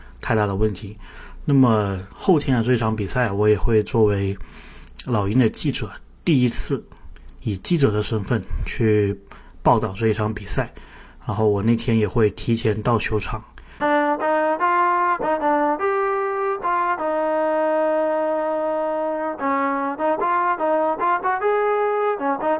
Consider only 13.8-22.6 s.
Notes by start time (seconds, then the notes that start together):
13.80 D4
14.21 D#4
14.59 F4
15.22 D#4
15.40 D4
15.79 G4
16.63 F4
16.98 D#4
19.39 C#4
19.98 D#4
20.20 F4
20.58 D#4
20.99 F4
21.23 F#4
21.40 G#4
22.18 C#4
22.41 D#4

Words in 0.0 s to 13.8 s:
太大的问题。那么后天的这场比赛，我也会作为老鹰的记者，第一次以记者的身份去报道这一场比赛。然后我那天也会提前到球场